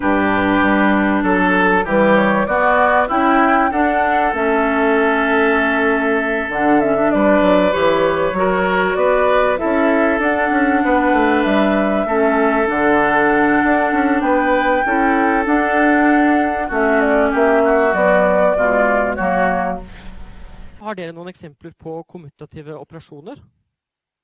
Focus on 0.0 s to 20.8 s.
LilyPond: <<
  \new Staff \with { instrumentName = "flute" } { \time 4/4 \tempo 4 = 97 b'2 a'4 b'8 cis''8 | d''4 g''4 fis''4 e''4~ | e''2~ e''8 fis''8 e''8 d''8~ | d''8 cis''2 d''4 e''8~ |
e''8 fis''2 e''4.~ | e''8 fis''2~ fis''8 g''4~ | g''4 fis''2 e''8 d''8 | e''4 d''2 cis''4 | }
  \new Staff \with { instrumentName = "oboe" } { \time 4/4 g'2 a'4 g'4 | fis'4 e'4 a'2~ | a'2.~ a'8 b'8~ | b'4. ais'4 b'4 a'8~ |
a'4. b'2 a'8~ | a'2. b'4 | a'2. fis'4 | g'8 fis'4. f'4 fis'4 | }
  \new Staff \with { instrumentName = "clarinet" } { \time 4/4 d'2. g4 | b4 e'4 d'4 cis'4~ | cis'2~ cis'8 d'8 cis'16 d'8.~ | d'8 g'4 fis'2 e'8~ |
e'8 d'2. cis'8~ | cis'8 d'2.~ d'8 | e'4 d'2 cis'4~ | cis'4 fis4 gis4 ais4 | }
  \new Staff \with { instrumentName = "bassoon" } { \time 4/4 g,4 g4 fis4 e4 | b4 cis'4 d'4 a4~ | a2~ a8 d4 g8 | fis8 e4 fis4 b4 cis'8~ |
cis'8 d'8 cis'8 b8 a8 g4 a8~ | a8 d4. d'8 cis'8 b4 | cis'4 d'2 a4 | ais4 b4 b,4 fis4 | }
>>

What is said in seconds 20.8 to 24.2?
Har dere noen eksempler på kommutative operasjoner?